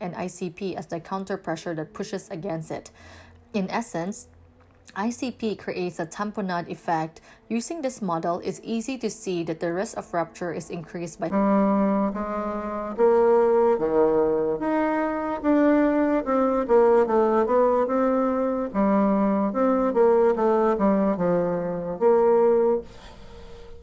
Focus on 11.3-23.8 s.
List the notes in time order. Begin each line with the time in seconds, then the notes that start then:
11.30 G3
12.13 G#3
12.96 A#3
13.78 D#3
14.59 D#4
15.42 D4
16.24 C4
16.67 A#3
17.06 A3
17.46 B3
17.86 C4
18.73 G3
19.53 C4
19.93 A#3
20.35 A3
20.78 G3
21.17 F3
21.99 A#3